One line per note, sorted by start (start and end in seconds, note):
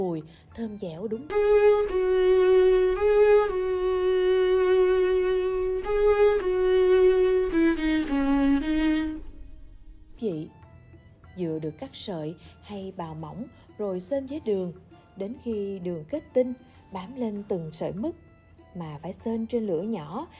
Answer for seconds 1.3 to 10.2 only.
1.30 1.85 G#4
1.89 2.96 F#4
2.96 3.49 G#4
3.49 5.83 F#4
5.84 6.39 G#4
6.40 7.50 F#4
7.52 7.77 E4
7.77 8.04 D#4
8.08 8.61 C#4
8.61 9.16 D#4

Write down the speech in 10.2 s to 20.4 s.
vị. Dừa được cắt sợi hay bào mỏng, rồi xơm với đường đến khi đường kết tinh bám lên từng sợi mứt mà phải sơn trên lửa nhỏ,